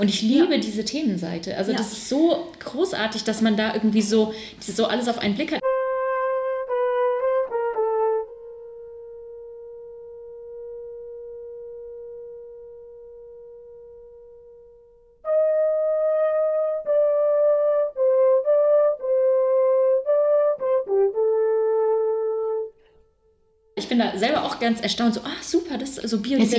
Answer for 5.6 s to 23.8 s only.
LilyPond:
\new Staff \with { instrumentName = "horn" } { \time 4/4 \tempo 4 = 112 c''2 b'4 c''8 ais'8 | a'4 ais'2.~ | ais'1~ | ais'1~ |
ais'2 dis''2~ | dis''4 d''2 c''4 | d''4 c''2 d''4 | c''8 g'8 a'2. | }